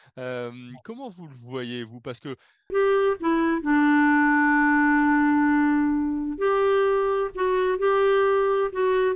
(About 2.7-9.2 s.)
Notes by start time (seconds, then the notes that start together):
2.70 G4
3.20 E4
3.61 D4
6.38 G4
7.34 F#4
7.78 G4
8.72 F#4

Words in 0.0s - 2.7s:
Euh, comment vous le voyez, vous? Parce que